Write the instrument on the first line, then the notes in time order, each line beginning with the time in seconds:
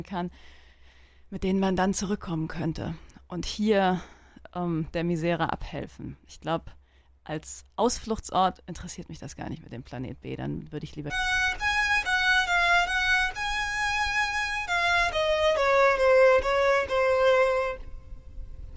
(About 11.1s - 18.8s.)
violin
11.10 F#5
11.59 G#5
12.05 F#5
12.46 F5
12.86 F#5
13.35 G#5
14.67 F5
15.12 D#5
15.56 C#5
15.97 C5
16.42 C#5
16.88 C5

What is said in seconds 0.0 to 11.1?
kann, mit denen man dann zurückkommen könnte und hier ähm, der Misere abhelfen. Ich glaube, als Ausfluchtsort interessiert mich das gar nicht mit dem Planet B, dann würde ich lieber